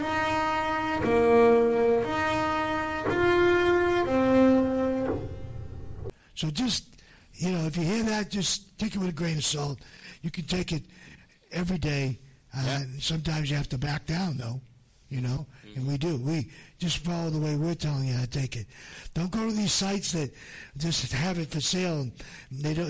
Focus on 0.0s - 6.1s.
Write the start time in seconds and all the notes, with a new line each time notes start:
0.00 D#4
1.03 A#3
2.04 D#4
3.09 F4
4.05 C4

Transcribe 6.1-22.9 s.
So just, you know, if you hear that, just take it with a grain of salt. You can take it every day. Uh, Sometimes you have to back down, though. You know, mm-hmm. and we do. We just follow the way we're telling you how to take it. Don't go to these sites that just have it for sale. And they don't.